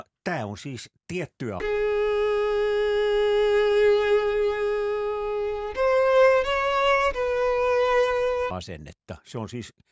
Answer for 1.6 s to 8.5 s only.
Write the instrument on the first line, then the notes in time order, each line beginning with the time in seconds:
violin
1.60 G#4
5.75 C5
6.44 C#5
7.13 B4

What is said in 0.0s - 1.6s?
tämä on siis tiettyä